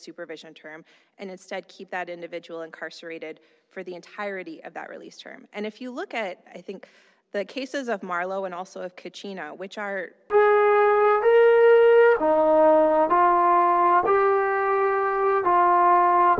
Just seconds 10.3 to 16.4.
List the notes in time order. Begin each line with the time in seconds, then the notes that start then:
10.30 G#4
11.22 A#4
12.19 D#4
13.09 F4
14.05 G4
15.44 F4